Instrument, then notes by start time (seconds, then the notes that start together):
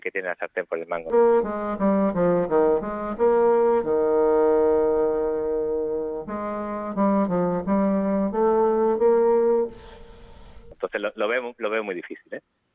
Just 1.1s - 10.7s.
bassoon
1.10 A#3
1.42 G#3
1.78 G3
2.14 F3
2.48 D#3
2.81 G#3
3.17 A#3
3.83 D#3
6.26 G#3
6.95 G3
7.28 F3
7.66 G3
8.31 A3
8.98 A#3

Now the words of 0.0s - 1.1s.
que tiene la sartén por el mango.